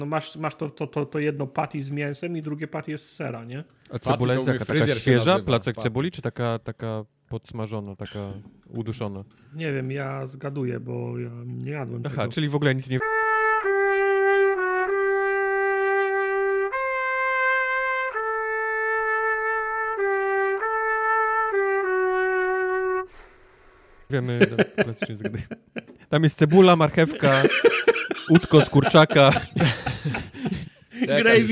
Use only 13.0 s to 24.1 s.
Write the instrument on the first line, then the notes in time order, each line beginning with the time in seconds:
trumpet
13.00 A4
13.64 G4
14.56 F#4
14.87 G4
16.71 C5
18.14 A4
19.97 G4
20.60 A4
21.52 G4
21.83 F#4